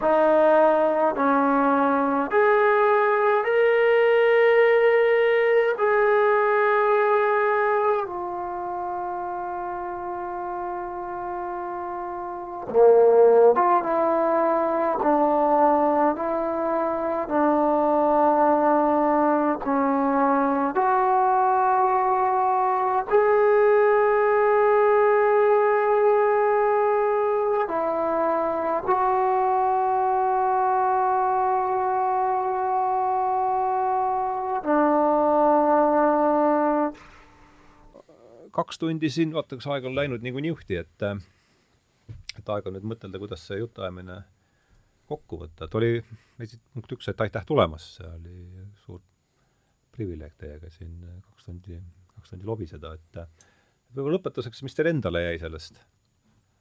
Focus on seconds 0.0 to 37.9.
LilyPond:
\new Staff \with { instrumentName = "trombone" } { \time 4/4 \tempo 4 = 52 dis'4 cis'4 gis'4 ais'4~ | ais'4 gis'2 f'4~ | f'2. ais8. f'16 | e'4 d'4 e'4 d'4~ |
d'4 cis'4 fis'2 | gis'1 | e'4 fis'2.~ | fis'2 d'2 | }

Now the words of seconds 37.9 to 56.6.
kaks tundi siin, vaata, kas aeg on läinud nagu niuhti, et äh, et aeg on nüüd mõtelda, kuidas see jutuajamine kokku võtta, et oli punkt üks, et aitäh tulemast, see oli suur privileeg teiega siin kaks tundi, kaks tundi lobiseda, et võib-olla lõpetuseks, mis teile endale jäi sellest